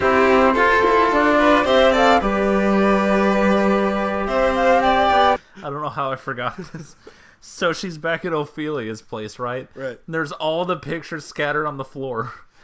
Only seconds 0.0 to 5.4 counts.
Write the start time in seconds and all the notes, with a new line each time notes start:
0.00 C4 E4 G4 C5
0.53 F4 A4
0.84 E4
1.11 D4 D5
1.38 B4
1.64 C4 G4 C5 E5
1.92 A4 D5 F5
2.20 G3 G4 B4 D5
4.26 C4 C5 E5
4.54 F5
4.81 D5 G5
5.10 B3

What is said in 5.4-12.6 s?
I don't know how I forgot this. So she's back at Ophelia's place, right? Right. And there's all the pictures scattered on the floor.